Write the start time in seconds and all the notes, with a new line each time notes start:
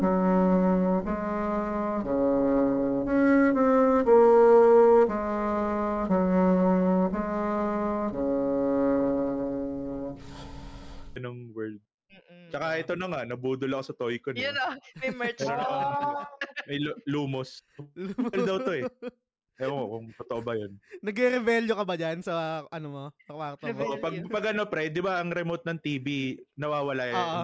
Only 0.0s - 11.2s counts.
0.00 F#3
1.04 G#3
2.03 C#3
3.05 C#4
3.54 C4
4.05 A#3
5.08 G#3
6.08 F#3
7.12 G#3
8.11 C#3